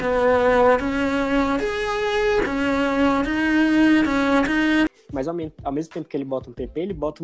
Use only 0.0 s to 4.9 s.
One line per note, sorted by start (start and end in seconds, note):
0.00 0.79 B3
0.79 1.59 C#4
1.59 2.40 G#4
2.45 3.24 C#4
3.24 4.05 D#4
4.05 4.45 C#4
4.46 4.86 D#4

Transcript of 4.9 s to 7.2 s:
mas ao, mesmo tempo que ele bota um PP, ele bota